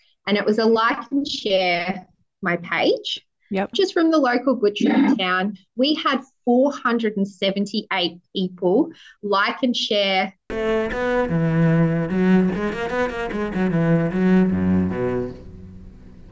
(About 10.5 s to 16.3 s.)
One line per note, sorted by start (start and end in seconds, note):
10.50 10.90 A3
10.92 11.29 B3
11.29 12.09 E3
12.09 12.49 F#3
12.55 12.72 G#3
12.72 12.90 A#3
12.90 13.10 B3
13.10 13.30 A#3
13.32 13.52 G#3
13.54 13.70 F#3
13.70 14.11 E3
14.11 14.51 F#3
14.51 14.90 F#2
14.90 15.30 B2